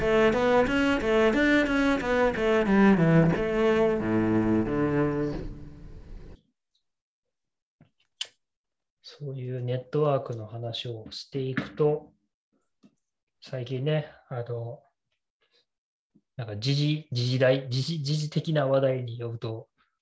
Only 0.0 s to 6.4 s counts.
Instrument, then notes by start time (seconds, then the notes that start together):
cello
0.00 A3
0.33 B3
0.67 C#4
1.01 A3
1.33 D4
1.66 C#4
2.00 B3
2.35 A3
2.66 G3
2.97 E3
3.35 A3
4.00 A2
4.65 D3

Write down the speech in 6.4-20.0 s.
そういうネットワークの話をしていくと、最近ね、あの、なんか時事、時事代、時事、時事的な話題に及ぶと、